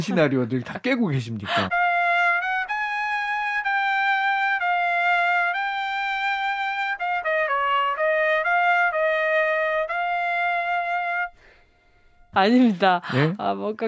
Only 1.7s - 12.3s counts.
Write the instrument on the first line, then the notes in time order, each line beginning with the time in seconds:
trumpet
1.70 F5
2.41 F#5
2.68 G#5
3.64 G5
4.60 F5
5.53 G5
6.99 F5
7.24 D#5
7.48 C#5
7.96 D#5
8.44 F5
8.92 D#5
9.88 F5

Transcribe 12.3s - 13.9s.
아닙니다. 예? 아 뭔가